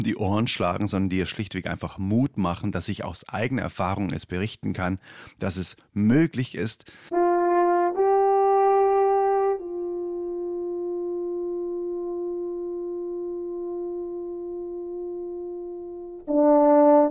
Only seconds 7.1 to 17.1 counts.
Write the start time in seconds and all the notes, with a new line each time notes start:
7.11 F4
7.94 G4
9.58 F4
16.27 D4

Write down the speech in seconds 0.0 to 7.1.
die Ohren schlagen, sondern dir schlichtweg einfach Mut machen, dass ich aus eigener Erfahrung es berichten kann, dass es möglich ist,